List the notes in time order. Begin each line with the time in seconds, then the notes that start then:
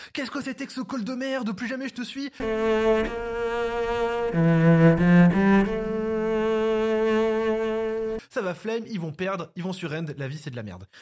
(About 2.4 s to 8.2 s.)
2.40 A3
3.06 A#3
4.33 E3
4.98 F3
5.33 G3
5.65 A3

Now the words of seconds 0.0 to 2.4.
Qu'est-ce que c'était que ce call de merde? Plus jamais je te suis.